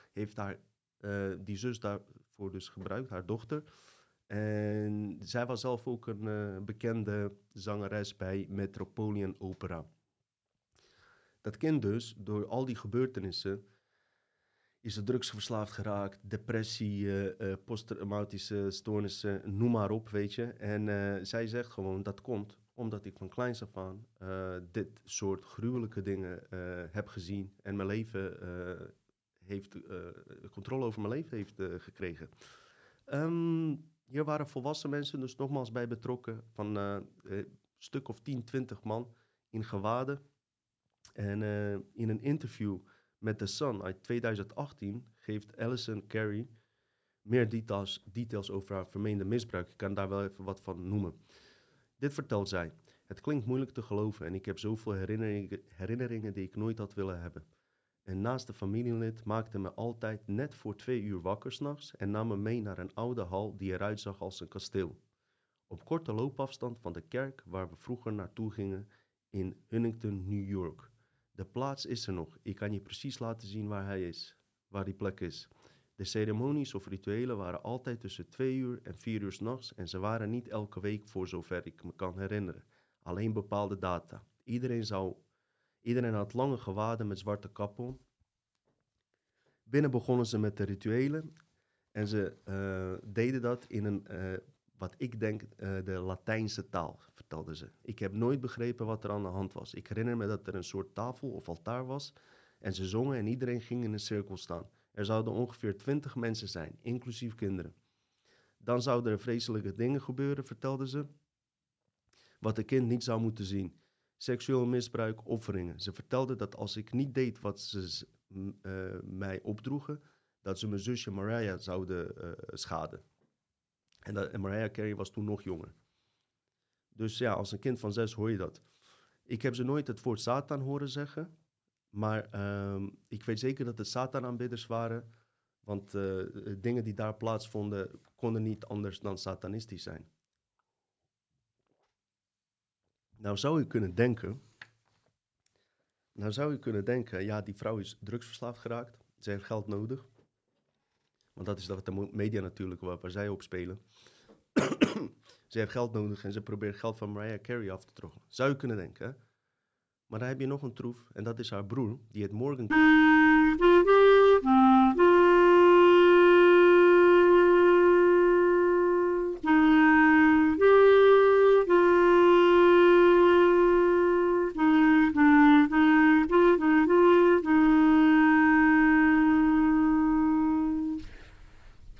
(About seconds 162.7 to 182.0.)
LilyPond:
\new Staff \with { instrumentName = "clarinet" } { \time 4/4 \tempo 4 = 105 dis'4. f'8 g'4 c'4 | f'1~ | f'2.~ f'8. dis'16~ | dis'4.~ dis'16 g'2 f'16~ |
f'1~ | f'8. dis'4 d'4 dis'4 f'16~ | f'16 dis'8 f'4 dis'2~ dis'16~ | dis'1 | }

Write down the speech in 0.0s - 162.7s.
heeft haar, eh, die zus daarvoor dus gebruikt, haar dochter. En zij was zelf ook een eh, bekende zangeres bij Metropolitan Opera. Dat kind dus, door al die gebeurtenissen, is ze drugsverslaafd geraakt, depressie, eh, posttraumatische stoornissen, noem maar op, weet je. En eh, zij zegt gewoon, dat komt omdat ik van kleins af aan dit soort gruwelijke dingen heb gezien en mijn leven heeft, controle over mijn leven heeft gekregen. Ehm, hier waren volwassen mensen dus nogmaals bij betrokken, van een stuk of 10, 20 man in gewaden. En in een interview met The Sun uit 2018 geeft Alison Carey meer details, details over haar vermeende misbruik. Ik kan daar wel even wat van noemen. Dit vertelt zij. Het klinkt moeilijk te geloven en ik heb zoveel herinneringen, herinneringen die ik nooit had willen hebben. En naast de familielid maakte me altijd net voor twee uur wakker s'nachts en nam me mee naar een oude hal die eruit zag als een kasteel. Op korte loopafstand van de kerk waar we vroeger naartoe gingen in Huntington, New York. De plaats is er nog. Ik kan je precies laten zien waar hij is, waar die plek is. De ceremonies of rituelen waren altijd tussen twee uur en vier uur s'nachts en ze waren niet elke week voor zover ik me kan herinneren. Alleen bepaalde data. Iedereen, zou, iedereen had lange gewaden met zwarte kappen. Binnen begonnen ze met de rituelen en ze eh, deden dat in een, eh, wat ik denk, eh, de Latijnse taal, vertelde ze. Ik heb nooit begrepen wat er aan de hand was. Ik herinner me dat er een soort tafel of altaar was en ze zongen en iedereen ging in een cirkel staan. Er zouden ongeveer twintig mensen zijn, inclusief kinderen. Dan zouden er vreselijke dingen gebeuren, vertelde ze, wat een kind niet zou moeten zien. Seksueel misbruik, offeringen. Ze vertelde dat als ik niet deed wat ze eh, mij opdroegen, dat ze mijn zusje Mariah zouden eh, schaden. En, dat, Mariah Carey was toen nog jonger. Dus ja, als een kind van zes hoor je dat. Ik heb ze nooit het woord Satan horen zeggen. Maar ehm, ik weet zeker dat het Satan-aanbidders waren. Want eh, dingen die daar plaatsvonden konden niet anders dan satanistisch zijn. Nou zou je kunnen denken. Nou zou je kunnen denken, ja, die vrouw is drugsverslaafd geraakt. Ze heeft geld nodig. Want dat is wat de media natuurlijk, waar, zij op spelen. ze heeft geld nodig en ze probeert geld van Mariah Carey af te trokken. Zou je kunnen denken? Maar dan heb je nog een troef en dat is haar broer, die heet Morgan